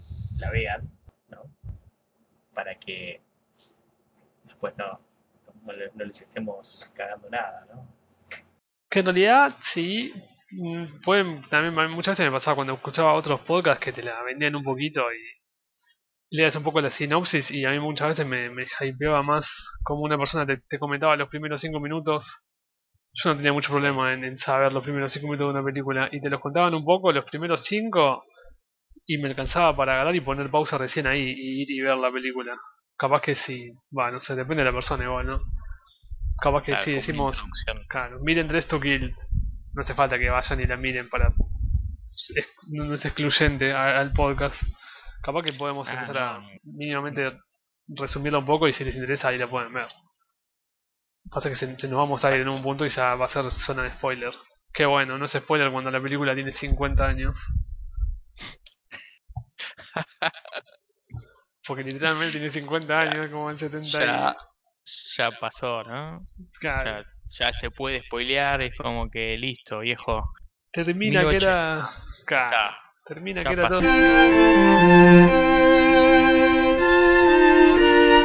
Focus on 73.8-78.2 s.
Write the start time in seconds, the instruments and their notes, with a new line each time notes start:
73.80 cello C4, viola E4, violin C5 G5
74.06 cello A#3
74.31 cello A3, violin A5
74.55 cello G3
74.78 cello F3, viola F4
75.26 cello C4, viola E4, violin G5
76.76 viola F4, cello F4, violin A5
77.26 cello D#4
77.77 cello D4, violin A#4 A#5